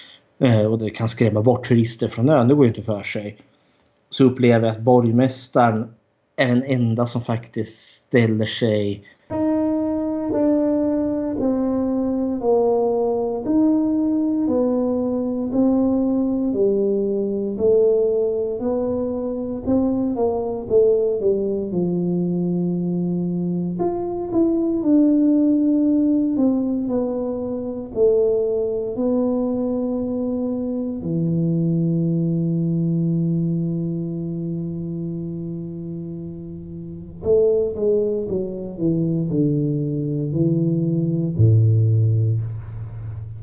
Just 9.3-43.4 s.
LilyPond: \new Staff \with { instrumentName = "tuba" } { \time 4/4 \tempo 4 = 58 dis'4 d'4 c'4 ais4 | dis'4 b4 c'4 g4 | a4 b4 c'8 ais8 a8 g8 | f2 f'8 e'8 d'4~ |
d'8 c'8 b4 a4 b4~ | b4 e2.~ | e2. a8 gis8 | fis8 e8 d4 e4 a,4 | }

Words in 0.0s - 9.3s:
Eh, och det kan skrämma bort turister från ön. Det går ju inte för sig. Så upplever jag att borgmästaren är den enda som faktiskt ställer sig